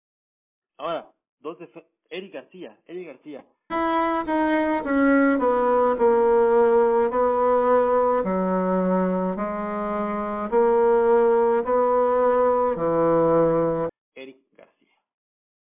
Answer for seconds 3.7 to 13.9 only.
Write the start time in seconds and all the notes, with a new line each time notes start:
3.70 E4
4.26 D#4
4.84 C#4
5.38 B3
5.98 A#3
7.10 B3
8.23 F#3
9.36 G#3
10.50 A#3
11.64 B3
12.76 E3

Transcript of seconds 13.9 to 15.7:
Eric García.